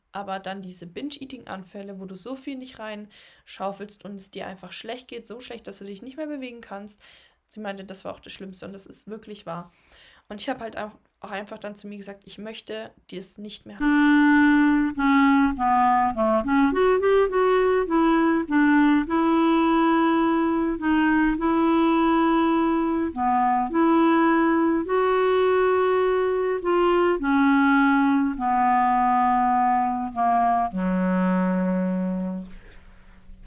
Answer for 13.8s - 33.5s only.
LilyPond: \new Staff \with { instrumentName = "clarinet" } { \time 4/4 \tempo 4 = 103 d'2 cis'4 b4 | a8 cis'8 fis'8 g'8 fis'4 e'4 | d'4 e'2. | dis'4 e'2. |
b4 e'2 fis'4~ | fis'2 f'4 cis'4~ | cis'4 b2. | ais4 fis2. | }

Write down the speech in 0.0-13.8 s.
Aber dann diese Binge-Eating-Anfälle, wo du so viel nicht reinschaufelst und es dir einfach schlecht geht, so schlecht, dass du dich nicht mehr bewegen kannst. Sie meinte, das war auch das Schlimmste und das ist wirklich wahr. Und ich habe halt auch einfach dann zu mir gesagt, ich möchte das nicht mehr